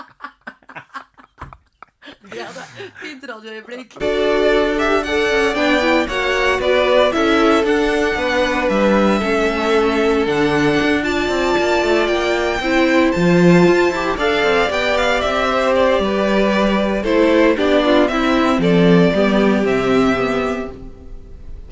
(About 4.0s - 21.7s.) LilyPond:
<<
  \new Staff \with { instrumentName = "violin" } { \time 4/4 \tempo 4 = 115 d''4. e''8 fis''4 g''4 | fis''4 d''4 e''4 fis''4~ | fis''4 e''2. | fis''4. a''2 g''8~ |
g''4. a''2 f''8~ | f''8 g''8 f''8 e''4 d''4.~ | d''4 c''4 d''4 e''4 | d''2 e''2 | }
  \new Staff \with { instrumentName = "violin" } { \time 4/4 a'2 d''2 | cis''4 b'4 a'2 | b'2 a'2~ | a'4. d''2~ d''8~ |
d''8 c''2. d''8~ | d''2 c''4 b'4~ | b'4 a'4 g'8 f'8 e'4 | a'4 g'2. | }
  \new Staff \with { instrumentName = "viola" } { \time 4/4 fis'4. g'8 a'4 d'8 e'8 | fis'2 e'4 d'4~ | d'2 cis'2 | d'4. f'2~ f'8~ |
f'8 e'4 f'4. g'8 a'8~ | a'8 g'2.~ g'8~ | g'4 e'4 d'4 c'4~ | c'4 b4 c'4 b4 | }
  \new Staff \with { instrumentName = "cello" } { \time 4/4 d'2~ d'8 cis'8 b4 | ais4 b4 cis'4 d'4 | b4 g4 a2 | d4 d'4 c'8 ais8 a8 ais8~ |
ais8 c'4 f4 f'8 e'8 d'8 | c'8 b4 c'4. g4~ | g4 a4 b4 c'4 | f4 g4 c2 | }
>>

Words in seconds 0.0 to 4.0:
Det hadde fint radioøyeblikk.